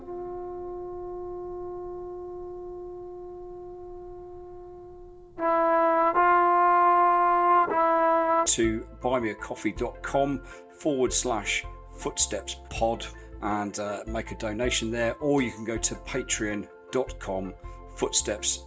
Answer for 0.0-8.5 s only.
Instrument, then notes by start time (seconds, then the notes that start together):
trombone
0.00 F4
5.38 E4
6.15 F4
7.69 E4